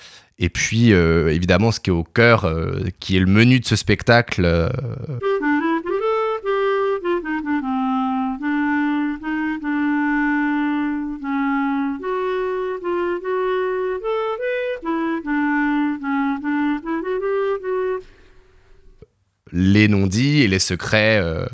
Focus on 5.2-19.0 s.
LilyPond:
\new Staff \with { instrumentName = "clarinet" } { \time 4/4 \tempo 4 = 150 g'8 d'8 e'8 f'16 g'16 a'4 g'4~ | g'8 f'8 dis'8 d'8 c'2 | d'2 dis'4 d'4~ | d'2. cis'4~ |
cis'4 fis'2 f'4 | fis'2 a'4 b'4 | e'4 d'2 cis'4 | d'4 e'8 fis'8 g'4 fis'4 | }